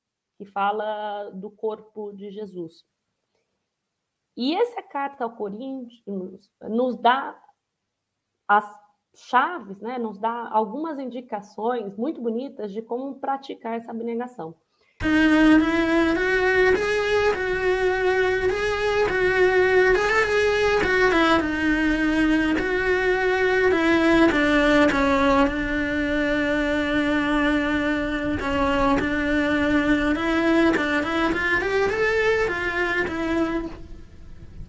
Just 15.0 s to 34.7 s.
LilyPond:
\new Staff \with { instrumentName = "cello" } { \time 4/4 \tempo 4 = 103 dis'4 e'4 fis'4 gis'4 | fis'2 gis'4 fis'4~ | fis'8 gis'16 a'16 gis'4 fis'8 e'8 dis'4~ | dis'4 fis'2 e'4 |
d'4 cis'4 d'2~ | d'2. cis'4 | d'2 e'4 d'8 e'8 | f'8 g'8 a'4 f'4 e'4 | }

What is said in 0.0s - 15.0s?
que fala do corpo de Jesus. E essa carta ao Coríntios nos dá as chaves, né, nos dá algumas indicações muito bonitas de como praticar essa abnegação.